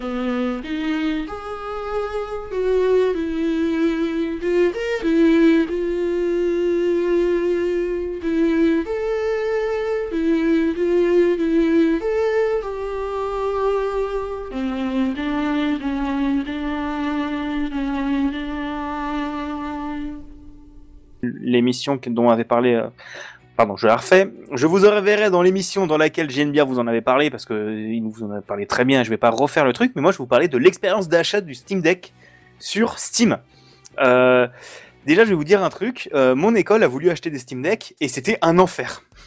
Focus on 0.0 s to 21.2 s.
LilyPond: \new Staff \with { instrumentName = "viola" } { \time 4/4 \tempo 4 = 95 b4 dis'4 gis'2 | fis'4 e'2 f'8 ais'8 | e'4 f'2.~ | f'4 e'4 a'2 |
e'4 f'4 e'4 a'4 | g'2. c'4 | d'4 cis'4 d'2 | cis'4 d'2. | }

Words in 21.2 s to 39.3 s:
l'émission dont on avait parlé. euh, Pardon, je la refais. Je vous enverrai dans l'émission dans laquelle JNBR vous en avait parlé parce que il vous en a parlé très bien. Je vais pas refaire le truc, mais moi je vais vous parler de l'expérience d'achat du Steam Deck sur Steam. Euh, déjà, je vais vous dire un truc. Euh, mon école a voulu acheter des Steam Deck et c'était un enfer